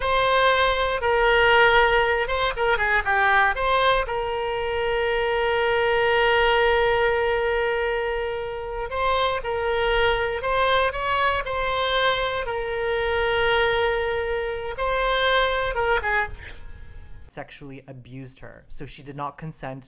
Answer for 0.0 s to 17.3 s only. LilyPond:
\new Staff \with { instrumentName = "oboe" } { \time 4/4 \tempo 4 = 118 c''2 ais'2~ | ais'8 c''8 ais'8 gis'8 g'4 c''4 | ais'1~ | ais'1~ |
ais'4. c''4 ais'4.~ | ais'8 c''4 cis''4 c''4.~ | c''8 ais'2.~ ais'8~ | ais'4 c''2 ais'8 gis'8 | }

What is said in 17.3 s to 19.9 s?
sexually abused her. So she did not consent